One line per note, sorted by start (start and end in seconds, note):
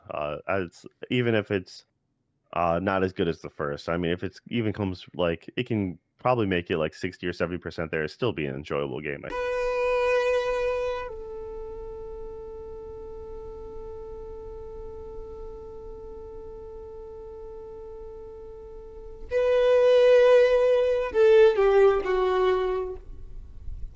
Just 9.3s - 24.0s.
9.30 11.08 B4
11.08 19.26 A4
19.30 21.12 B4
21.12 21.56 A4
21.56 22.01 G4
22.04 22.95 F#4